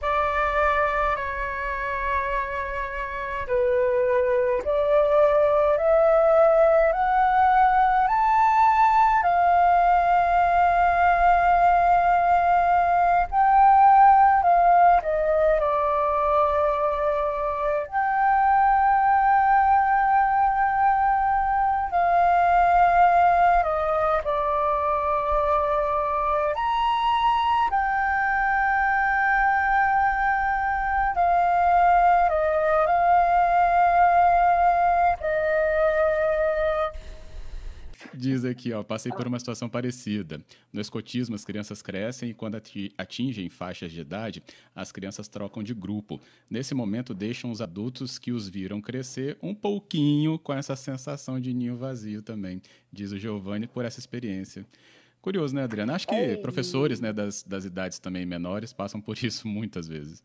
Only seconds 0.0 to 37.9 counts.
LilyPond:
\new Staff \with { instrumentName = "flute" } { \time 4/4 \tempo 4 = 52 d''4 cis''2 b'4 | d''4 e''4 fis''4 a''4 | f''2.~ f''8 g''8~ | g''8 f''8 dis''8 d''2 g''8~ |
g''2. f''4~ | f''8 dis''8 d''2 ais''4 | g''2. f''4 | dis''8 f''2 dis''4. | }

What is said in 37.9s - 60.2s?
diz aqui, ó, passei por uma situação parecida. No escotismo, as crianças crescem e quando atingem faixas de idade, as crianças trocam de grupo. Nesse momento, deixam os adultos que os viram crescer um pouquinho com essa sensação de ninho vazio também, diz o Giovanni por essa experiência. Curioso, né, Adriana? Acho que é, professores né, das, das idades também menores passam por isso muitas vezes.